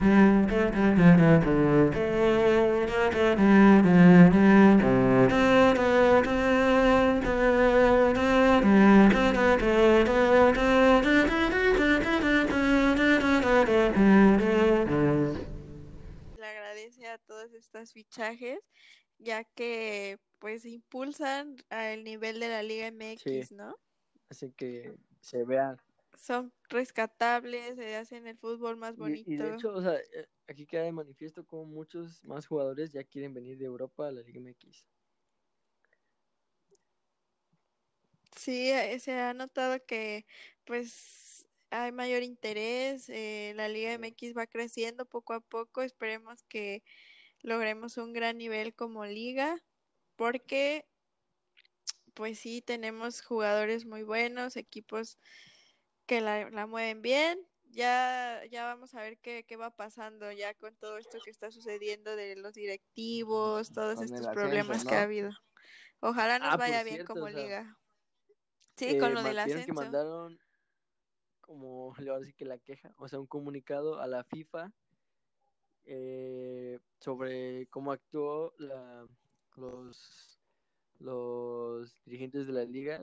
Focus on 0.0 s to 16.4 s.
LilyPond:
\new Staff \with { instrumentName = "cello" } { \time 4/4 \tempo 4 = 125 g4 a8 g8 f8 e8 d4 | a2 ais8 a8 g4 | f4 g4 c4 c'4 | b4 c'2 b4~ |
b4 c'4 g4 c'8 b8 | a4 b4 c'4 d'8 e'8 | fis'8 d'8 e'8 d'8 cis'4 d'8 cis'8 | b8 a8 g4 a4 d4 | }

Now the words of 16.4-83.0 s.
le agradece a todos estos fichajes, ya que pues impulsan al nivel de la Liga MX, ¿no? Así que se vea son rescatables, se hacen el fútbol más bonito. Y, de hecho, o sea, eh, aquí queda de manifiesto como muchos más jugadores ya quieren venir de Europa a la Liga MX. Sí, eh, se ha notado que pues hay mayor interés, eh, la Liga MX va creciendo poco a poco, esperemos que logremos un gran nivel como liga, porque pues sí, tenemos jugadores muy buenos, equipos que la, la mueven bien. Ya, ya vamos a ver qué, qué va pasando ya con todo esto que está sucediendo de los directivos, todos estos problemas que ha habido. Ojalá nos ah, vaya bien como liga. Sí, eh, con lo del ascenso. que mandaron, como le voy a decir que la queja, o sea, un comunicado a la FIFA eh, sobre cómo actuó la, los, los dirigentes de la liga,